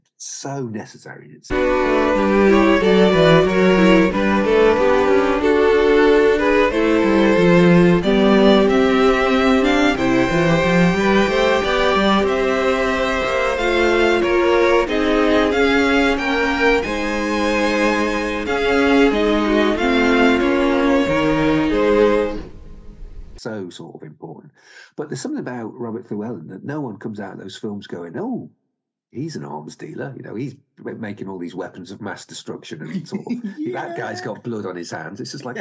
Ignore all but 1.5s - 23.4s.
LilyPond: <<
  \new Staff \with { instrumentName = "violin" } { \time 4/4 \tempo 4 = 92 b'4. cis''8 d''4 cis''4 | b'2 a'4. b'8 | c''2 d''4 e''4~ | e''8 f''8 g''2.~ |
g''8 e''2 f''4 cis''8~ | cis''8 dis''4 f''4 g''4 gis''8~ | gis''2 f''4 dis''4 | f''4 cis''2 c''4 | }
  \new Staff \with { instrumentName = "violin" } { \time 4/4 fis'4 g'4 a'8 b'8 ais'4 | b'8 a'8 g'4 fis'4. gis'8 | a'2 g'2~ | g'4 c''4. b'8 c''8 d''8~ |
d''8 c''2. ais'8~ | ais'8 gis'2 ais'4 c''8~ | c''2 gis'4. fis'8 | f'2 ais'4 gis'4 | }
  \new Staff \with { instrumentName = "viola" } { \time 4/4 d'4. e'8 fis'4. e'8 | d'1 | e'4 f'4 b4 c'4~ | c'8 d'8 e'8 f'16 g'2~ g'16~ |
g'2~ g'8 f'4.~ | f'8 dis'4 cis'2 dis'8~ | dis'2 cis'4 dis'4 | c'4 cis'4 dis'2 | }
  \new Staff \with { instrumentName = "cello" } { \time 4/4 b8 a8 g4 fis8 e8 fis4 | g8 a8 b8 cis'8 d'2 | a8 g8 f4 g4 c'4~ | c'4 c8 e8 f8 g8 a8 b8 |
g8 c'4. ais8 a4 ais8~ | ais8 c'4 cis'4 ais4 gis8~ | gis2 cis'4 gis4 | a4 ais4 dis4 gis4 | }
>>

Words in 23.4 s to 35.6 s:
so sort of important. But there's something about Robert Llewellyn that no one comes out of those films going, "Oh." He's an arms dealer, you know. He's making all these weapons of mass destruction, and sort of that guy's got blood on his hands. It's just like,